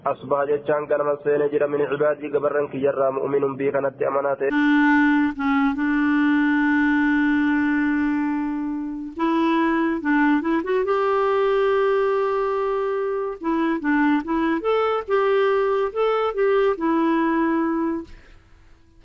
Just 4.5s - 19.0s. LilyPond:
\new Staff \with { instrumentName = "clarinet" } { \time 4/4 \tempo 4 = 142 d'2 cis'4 d'4~ | d'1~ | d'2. e'4~ | e'4 d'4 e'8 fis'8 g'4~ |
g'1~ | g'4 e'4 d'4 e'4 | a'4 g'2 a'4 | g'4 e'2. | }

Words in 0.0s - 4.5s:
أصبح كان مسين جرى من عبادي قبرن كي يرى مؤمن بي كانت أمانات